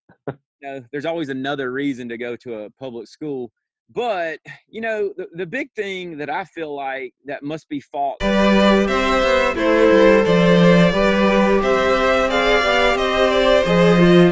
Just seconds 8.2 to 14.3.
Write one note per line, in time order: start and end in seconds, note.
8.20 8.88 G3
8.20 9.57 G4
8.20 8.87 B4
8.20 8.87 D5
8.87 9.22 C4
8.87 9.55 C5
8.87 9.55 E5
9.22 9.55 B3
9.55 9.89 A3
9.55 10.23 E4
9.55 10.92 A4
9.55 10.25 C5
9.91 10.25 G3
10.23 10.93 F3
10.23 10.92 C5
10.23 11.61 D5
10.92 11.61 G3
10.92 12.28 G4
10.92 11.61 B4
11.62 12.64 C4
11.62 12.29 C5
11.62 12.30 E5
12.28 12.62 G#4
12.28 12.97 D5
12.28 12.97 F5
12.63 12.94 B3
12.63 13.65 G4
12.94 13.62 C4
12.94 14.32 C5
12.94 13.30 D#5
13.30 13.64 D5
13.64 14.32 F3
13.64 13.98 G#4
13.64 14.32 D#5
13.98 14.32 F4